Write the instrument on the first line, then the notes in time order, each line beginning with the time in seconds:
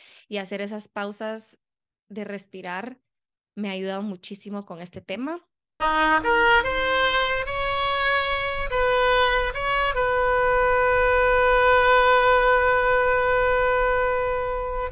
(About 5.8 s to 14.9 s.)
oboe
5.80 D#4
6.23 A#4
6.63 C5
7.46 C#5
8.70 B4
9.54 C#5
9.94 B4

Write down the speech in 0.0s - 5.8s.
y hacer esas pausas de respirar me ha ayudado muchísimo con este tema